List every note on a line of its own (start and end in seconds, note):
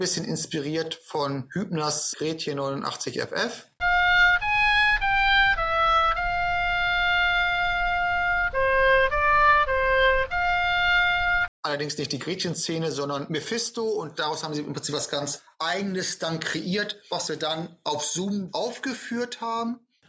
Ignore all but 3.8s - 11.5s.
3.80 4.39 F5
4.41 5.00 G#5
5.00 5.56 G5
5.56 6.15 E5
6.15 8.50 F5
8.53 9.10 C5
9.10 9.66 D5
9.66 10.25 C5
10.30 11.48 F5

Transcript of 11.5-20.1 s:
Allerdings nicht die Gretchen-Szene, sondern Mephisto und daraus haben sie im Prinzip was ganz Eigenes dann kreiert, was wir dann auf Zoom aufgeführt haben.